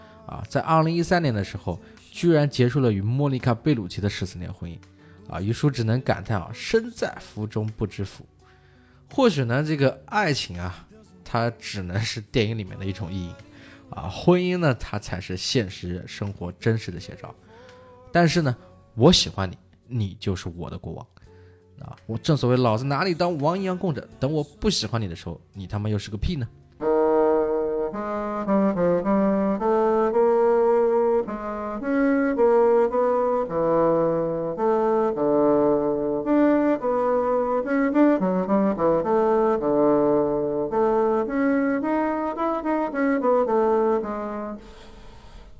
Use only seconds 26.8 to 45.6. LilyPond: \new Staff \with { instrumentName = "bassoon" } { \time 4/4 \tempo 4 = 108 dis2 gis4 g8 f8 | g4 a4 ais2 | gis4 cis'4 ais4 b4 | e2 a4 d4~ |
d4 d'4 b4. cis'8 | d'8 fis8 g8 e8 a4 d4~ | d4 a4 cis'4 dis'4 | e'8 dis'8 cis'8 b8 a4 gis4 | }